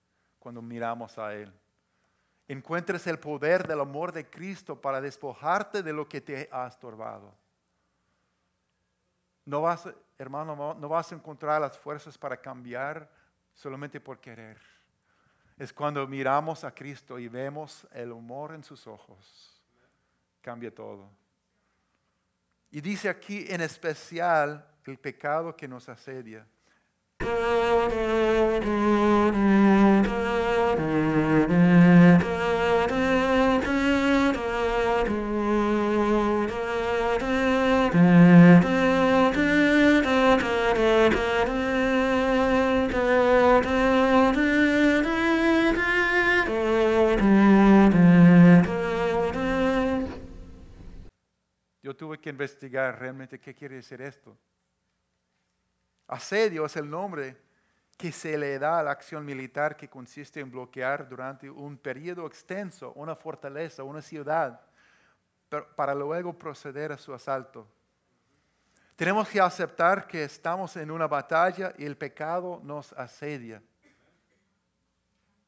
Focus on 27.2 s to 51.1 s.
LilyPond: \new Staff \with { instrumentName = "cello" } { \time 4/4 \tempo 4 = 84 ais4 a4 gis4 g4 | ais4 dis4 f4 ais4 | c'4 cis'4 ais4 gis4~ | gis4 ais4 c'4 f4 |
c'4 d'4 c'8 ais8 a8 ais8 | c'2 b4 c'4 | d'4 e'4 f'4 a4 | g4 f4 ais4 c'4 | }